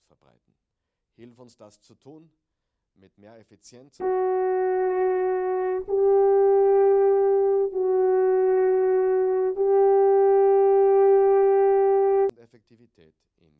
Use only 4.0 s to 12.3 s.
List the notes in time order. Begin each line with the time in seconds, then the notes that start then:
4.00 F#4
5.88 G4
7.72 F#4
9.56 G4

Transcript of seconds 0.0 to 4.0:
verbreiten. Hilf uns das zu tun mit mehr Effizienz